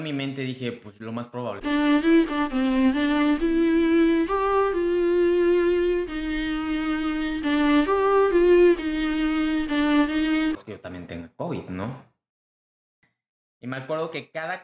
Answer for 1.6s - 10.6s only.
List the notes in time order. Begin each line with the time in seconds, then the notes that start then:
1.63 D4
2.03 E4
2.28 D4
2.50 C4
2.93 D4
3.40 E4
4.27 G4
4.73 F4
6.07 D#4
7.43 D4
7.86 G4
8.31 F4
8.77 D#4
9.68 D4
10.07 D#4